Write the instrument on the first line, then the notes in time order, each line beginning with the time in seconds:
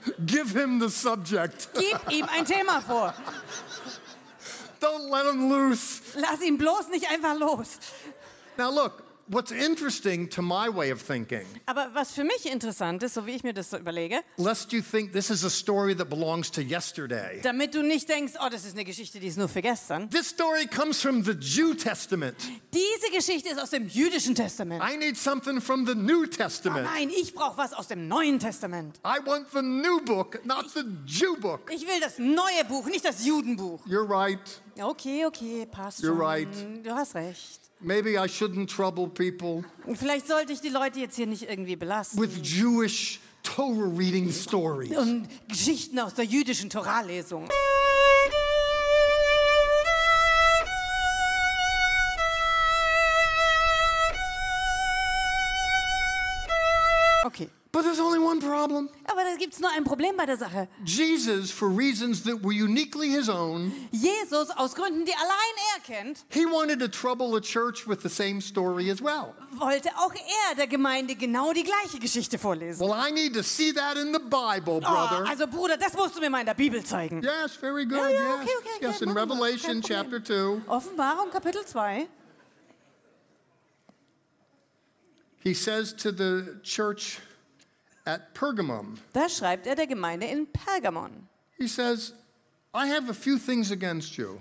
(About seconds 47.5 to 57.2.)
violin
47.50 C#5
48.31 D5
49.84 E5
50.66 F#5
52.17 E5
54.13 F#5
56.48 E5